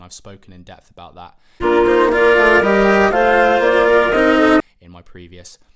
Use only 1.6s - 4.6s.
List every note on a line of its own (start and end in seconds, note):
1.60 2.37 A#3
1.60 1.85 D4
1.60 2.09 F4
1.60 1.85 A#4
1.85 2.12 D#4
1.85 2.11 C5
2.12 2.62 F4
2.12 3.12 A#4
2.12 2.63 D5
2.37 2.61 A3
2.61 3.11 G3
2.61 3.11 G4
2.61 3.11 D#5
3.11 3.59 A3
3.11 4.12 F4
3.11 3.87 C5
3.11 3.61 F5
3.59 4.09 A#3
3.59 4.11 D5
3.87 4.37 A#4
4.11 4.60 C4
4.11 4.60 D#4
4.11 4.60 D#5
4.37 4.60 A4